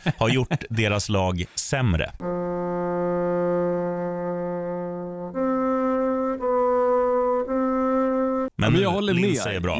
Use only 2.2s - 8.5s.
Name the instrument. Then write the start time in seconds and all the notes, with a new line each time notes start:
bassoon
2.20 F3
5.32 C4
6.39 B3
7.46 C4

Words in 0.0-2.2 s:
har gjort deras lag sämre.